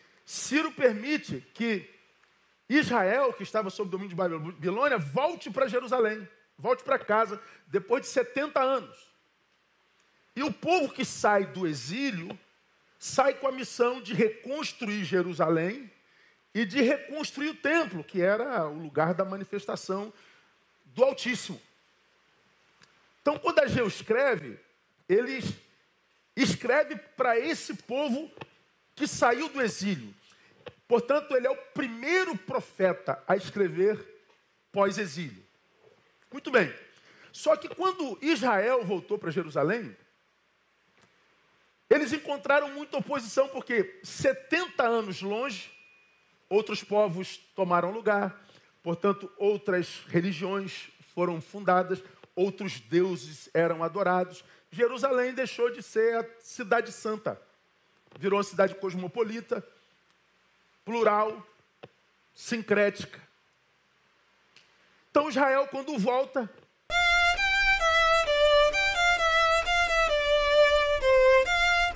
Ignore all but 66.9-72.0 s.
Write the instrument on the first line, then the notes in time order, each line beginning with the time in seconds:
violin
66.90 F5
67.36 G5
67.79 E5
68.26 D5
68.73 G5
68.95 F5
69.18 E5
69.65 F5
69.88 E5
70.08 D5
71.01 C5
71.45 F5